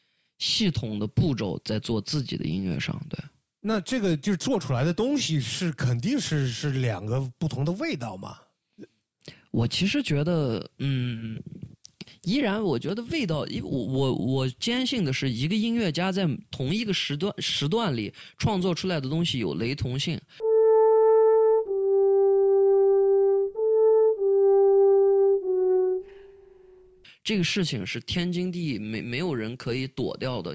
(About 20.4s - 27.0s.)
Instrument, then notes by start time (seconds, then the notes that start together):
horn
20.40 A4
21.66 G4
23.54 A4
24.16 G4
25.41 F#4